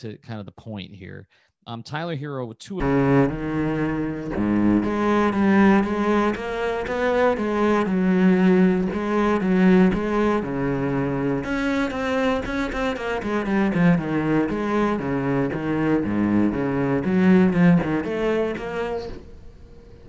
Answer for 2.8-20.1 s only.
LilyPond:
\new Staff \with { instrumentName = "cello" } { \time 4/4 \tempo 4 = 118 cis4 dis2 gis,4 | gis4 g4 gis4 ais4 | b4 gis4 fis2 | gis4 fis4 gis4 cis4~ |
cis4 cis'4 c'4 cis'8 c'8 | ais8 gis8 g8 f8 dis4 gis4 | cis4 dis4 gis,4 cis4 | fis4 f8 dis8 a4 ais4 | }